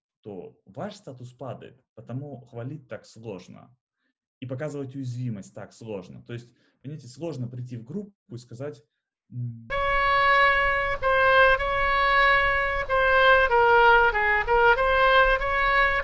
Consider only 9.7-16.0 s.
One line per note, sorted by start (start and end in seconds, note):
9.70 10.96 C#5
11.02 11.58 C5
11.58 12.84 C#5
12.89 13.49 C5
13.49 14.12 A#4
14.12 14.44 G#4
14.47 14.76 A#4
14.76 15.39 C5
15.39 16.02 C#5